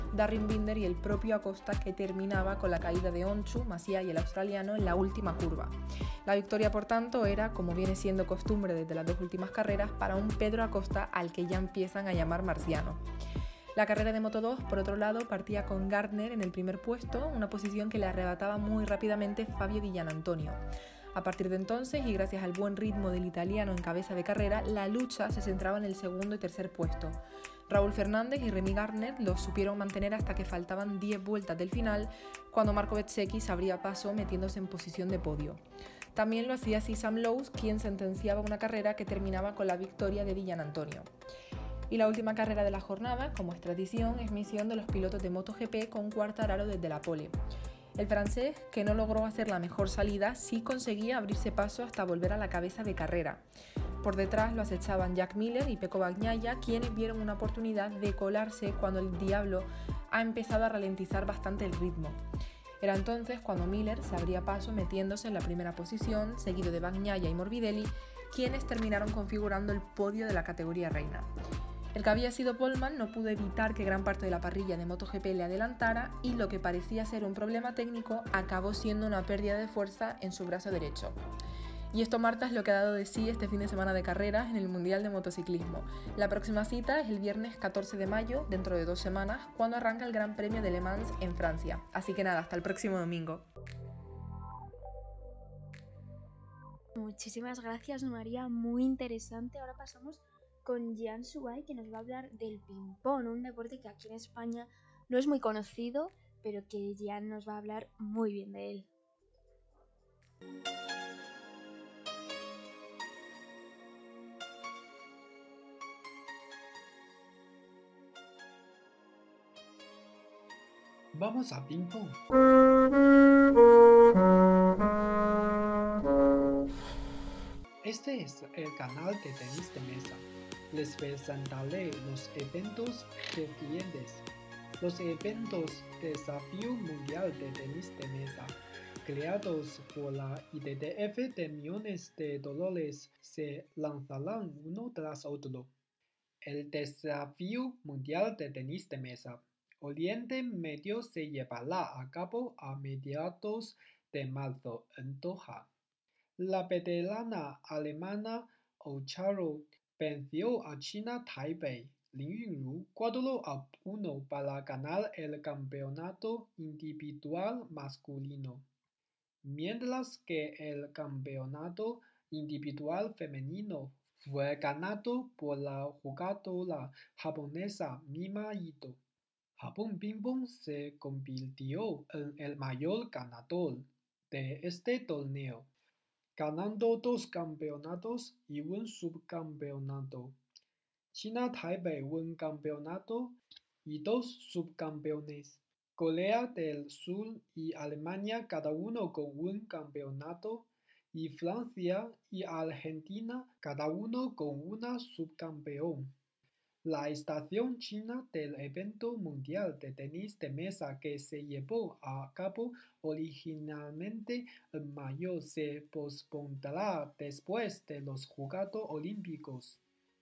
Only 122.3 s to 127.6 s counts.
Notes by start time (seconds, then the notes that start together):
122.30 C4
122.90 C#4
123.54 A#3
124.13 F#3
124.78 G#3
126.02 C#3